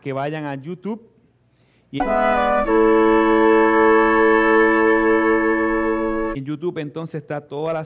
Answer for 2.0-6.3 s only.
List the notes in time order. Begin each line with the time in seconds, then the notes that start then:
2.00 G#3 B3 B4 E5
2.35 D5
2.64 A3 E4 A4 C#5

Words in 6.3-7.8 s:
en YouTube entonces está toda la